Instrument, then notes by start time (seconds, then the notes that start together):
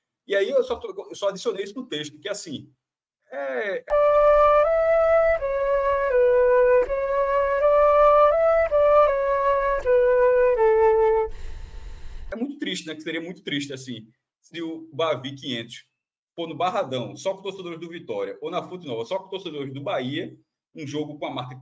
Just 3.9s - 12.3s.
flute
3.90 D5
4.64 E5
5.39 C#5
6.10 B4
6.87 C#5
7.60 D5
8.31 E5
8.70 D5
9.06 C#5
9.84 B4
10.56 A4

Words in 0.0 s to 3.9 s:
E aí eu só, eu só adicionei isso no texto, que assim, é,